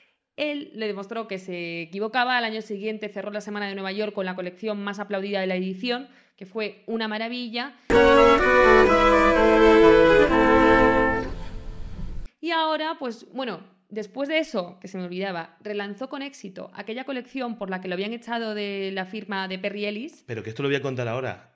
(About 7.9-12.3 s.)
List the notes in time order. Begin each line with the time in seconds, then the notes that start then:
7.90 A#3 C#4 C#5 F#5
8.16 E5
8.38 B3 F#4 B4 D5
8.63 A3
8.86 G#3 E4 E5
9.11 D5
9.33 A3 C5
9.59 A4
9.80 E3 B4
10.08 G#4
10.17 D4
10.27 A2 C4 E4 A4